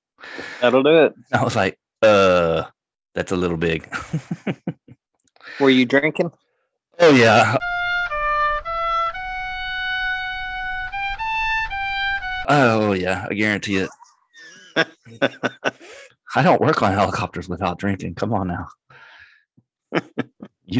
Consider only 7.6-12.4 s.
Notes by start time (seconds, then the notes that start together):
7.60 F5
8.09 D5
8.64 E5
9.13 F#5
10.91 G5
11.18 A5
11.69 G5
12.21 F#5